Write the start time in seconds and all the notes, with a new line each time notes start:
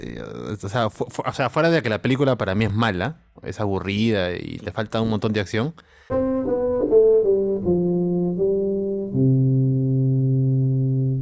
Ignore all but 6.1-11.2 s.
6.10 C4
6.46 B3
6.89 A3
7.23 G3
7.65 F3
8.37 G3
9.13 C3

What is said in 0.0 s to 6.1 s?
eh, o, sea, fu- fu- o sea, fuera de que la película para mí es mala, es aburrida y le falta un montón de acción,